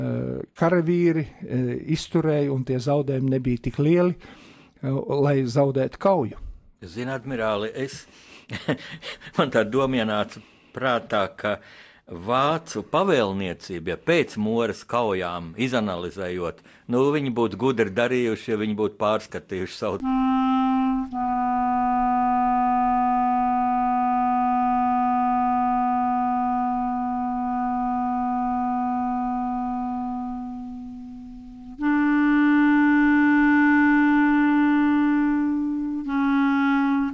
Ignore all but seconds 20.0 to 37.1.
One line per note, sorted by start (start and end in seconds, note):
20.00 21.07 C4
21.08 31.79 B3
31.79 36.05 D4
36.05 37.12 C#4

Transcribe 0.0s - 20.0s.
karavīri eh, izturēja, un tie zaudējumi nebija tik lieli, eh, lai zaudētu kauju. Ziniet, admirāli, es man tā ienāca prātā, ka uh, Vācu pavēlniecība, ja pēc Moras kaujām izanalizējot, nu, viņi būtu gudri darījuši, ja viņi būtu pārskatījuši savu